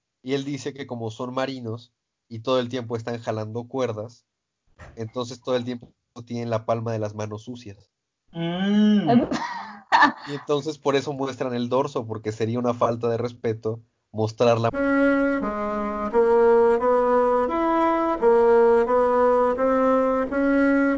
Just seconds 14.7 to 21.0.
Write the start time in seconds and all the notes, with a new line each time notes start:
14.73 C#4
15.41 G#3
16.11 A#3
16.79 B3
17.47 E4
18.20 A#3
18.85 B3
19.56 C4
20.30 C#4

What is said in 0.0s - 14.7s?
y él dice que como son marinos y todo el tiempo están jalando cuerdas, entonces todo el tiempo tienen la palma de las manos sucias. Mm. y entonces por eso muestran el dorso, porque sería una falta de respeto mostrar la